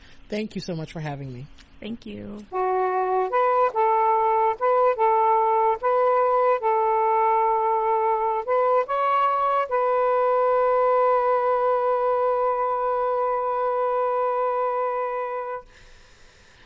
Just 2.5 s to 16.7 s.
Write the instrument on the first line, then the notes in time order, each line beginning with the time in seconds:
saxophone
2.51 F#4
3.30 B4
3.73 A4
4.59 B4
4.95 A4
5.81 B4
6.59 A4
8.45 B4
8.86 C#5
9.68 B4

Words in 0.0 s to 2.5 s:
Thank you so much for having me. Thank you.